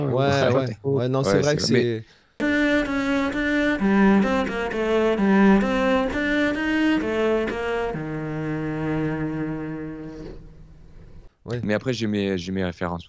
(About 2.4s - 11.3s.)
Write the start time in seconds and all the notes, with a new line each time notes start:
2.40 D4
2.86 C#4
3.33 D4
3.79 G3
4.23 C4
4.48 A#3
4.72 A3
5.18 G3
5.61 C4
6.13 D4
6.54 D#4
7.01 A3
7.50 A#3
7.93 D#3